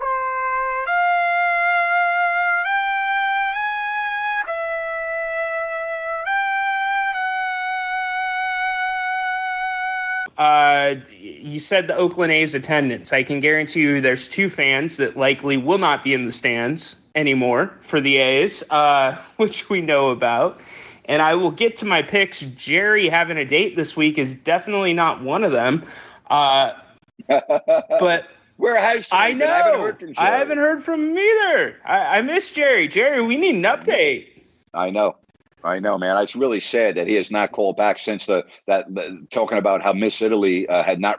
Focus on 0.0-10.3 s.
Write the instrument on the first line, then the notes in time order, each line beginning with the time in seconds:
trumpet
0.00 C5
0.86 F5
2.64 G5
3.53 G#5
4.47 E5
6.25 G5
7.14 F#5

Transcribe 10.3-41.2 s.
uh, you said the Oakland A's attendance. I can guarantee you, there's two fans that likely will not be in the stands anymore for the A's, uh, which we know about. And I will get to my picks. Jerry having a date this week is definitely not one of them. Uh, but where has I know? I haven't heard from, Jerry. I haven't heard from him either. I, I miss Jerry. Jerry, we need an update. I know. I know, man. It's really sad that he has not called back since the that the, talking about how Miss Italy uh, had not